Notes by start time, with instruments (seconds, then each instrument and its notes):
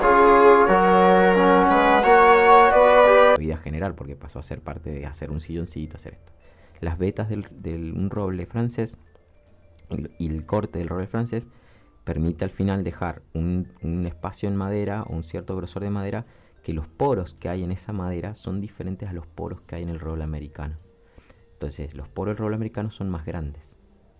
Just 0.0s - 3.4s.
0.00 bassoon C#3, trombone F4, viola G#4, flute C#5
0.66 bassoon F#3, trombone F#4, viola A#4
1.35 trombone C#4, flute F#5
1.69 bassoon G#3, viola B4
2.03 bassoon A#3, trombone F#4, viola C#5
2.70 bassoon B3, viola B4, flute D5
3.06 trombone G4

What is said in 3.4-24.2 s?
vida general, porque pasó a ser parte de hacer un silloncito, hacer esto. Las vetas del, un roble francés y el corte del roble francés permite al final dejar un, un espacio en madera o un cierto grosor de madera que los poros que hay en esa madera son diferentes a los poros que hay en el roble americano. Entonces, los poros del roble americano son más grandes.